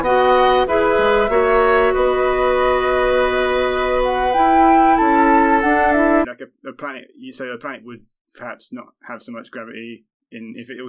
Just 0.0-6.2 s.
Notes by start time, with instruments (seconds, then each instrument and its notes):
0.00 bassoon B3, clarinet F#4, oboe D#5, flute F#5
0.67 bassoon E4, clarinet G#4, oboe B4, flute E5
0.97 bassoon G#3
1.29 bassoon A#3, clarinet F#4, oboe C#5
1.93 bassoon B3, oboe B4, flute D#5
4.02 flute F#5
4.33 clarinet E4, bassoon E4, flute G5
4.96 bassoon C#4, oboe A4, flute A5
5.60 bassoon D4, clarinet D4, flute F#5
5.92 clarinet E4, flute E5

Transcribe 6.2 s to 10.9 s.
Like a, a planet? You say a planet would perhaps not have so much gravity in if it all